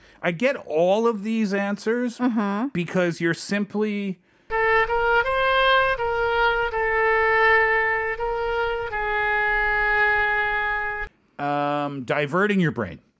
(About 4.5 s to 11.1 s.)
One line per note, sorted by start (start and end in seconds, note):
4.50 4.87 A4
4.88 5.24 A#4
5.24 5.97 C5
5.98 6.71 A#4
6.71 8.18 A4
8.18 8.90 A#4
8.90 11.07 G#4